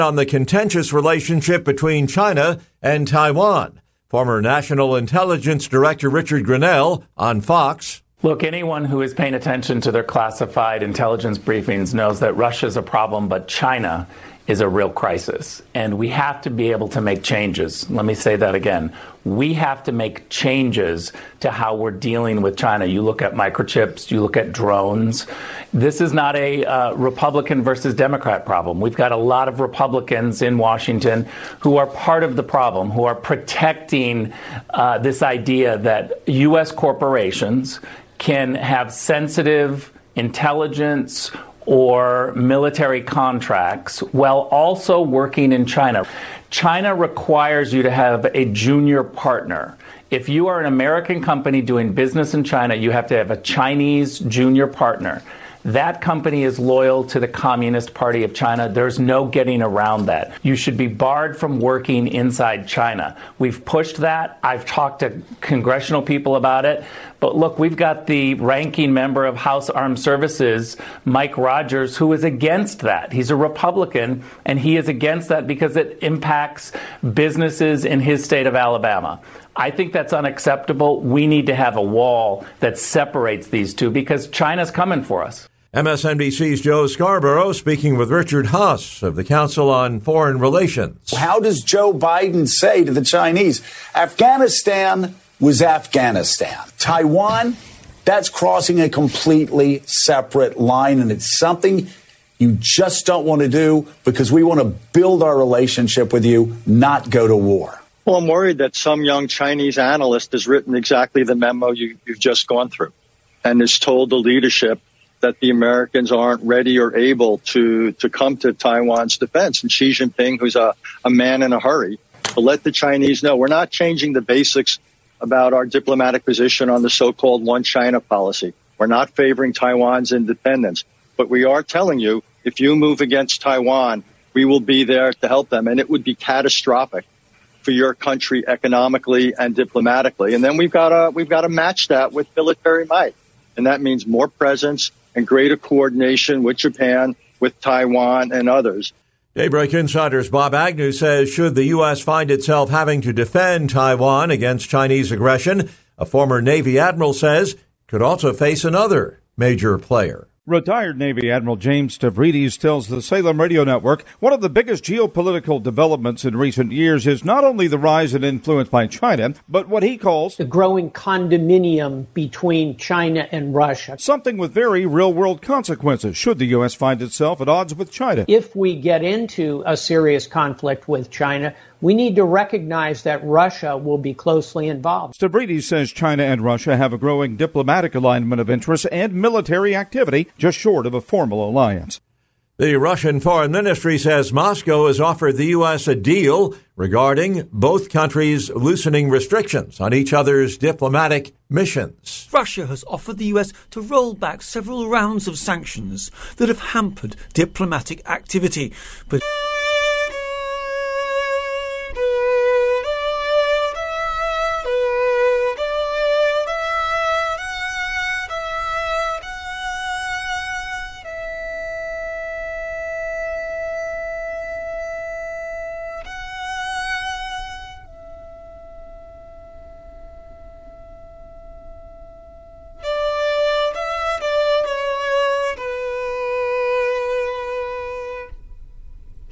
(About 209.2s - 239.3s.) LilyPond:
\new Staff \with { instrumentName = "violin" } { \time 4/4 \tempo 4 = 66 d''4 cis''2 b'4 | d''4 e''4 b'4 d''4 | e''4 fis''4 e''4 fis''4~ | fis''4 e''2.~ |
e''2~ e''8 fis''4.~ | fis''8 e''2.~ e''8~ | e''2 d''4 e''8 d''8 | cis''4 b'2. | }